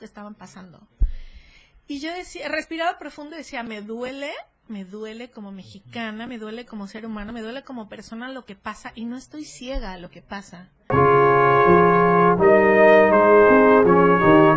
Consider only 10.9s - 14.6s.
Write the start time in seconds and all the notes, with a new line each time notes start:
10.90 C#3 F4 G#4 C#5
11.65 F3
12.37 G3 D#4 A#4 D#5
13.10 G#3 G#4 C5
13.48 C4
13.84 F3 C#4 C#5
14.18 D#3 D#4 G4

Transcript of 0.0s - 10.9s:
Que estaban pasando. Y yo decía, respiraba profundo y decía, me duele, me duele como mexicana, me duele como ser humano, me duele como persona lo que pasa y no estoy ciega a lo que pasa,